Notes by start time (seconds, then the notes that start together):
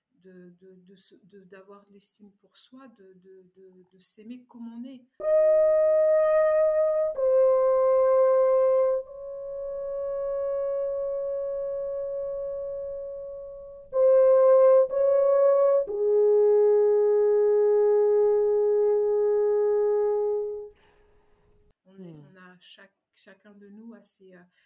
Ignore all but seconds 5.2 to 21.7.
5.20 D#5
7.15 C5
9.06 C#5
13.92 C5
14.89 C#5
15.87 G#4